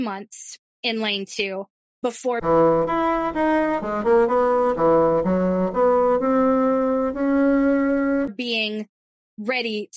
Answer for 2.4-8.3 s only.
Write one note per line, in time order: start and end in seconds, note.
2.42 2.86 E3
2.86 3.33 E4
3.34 3.81 D#4
3.81 4.04 G#3
4.04 4.27 A#3
4.27 4.75 B3
4.76 5.23 E3
5.24 5.71 F#3
5.73 6.19 B3
6.19 7.13 C4
7.13 8.28 C#4